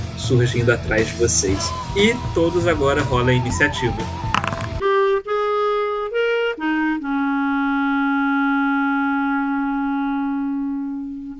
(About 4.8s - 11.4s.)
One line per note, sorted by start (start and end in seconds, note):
4.80 5.22 G4
5.25 6.11 G#4
6.11 6.55 A#4
6.57 6.99 D#4
6.99 11.37 C#4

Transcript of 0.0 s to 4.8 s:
surgindo atrás de vocês. E todos agora rolam a iniciativa.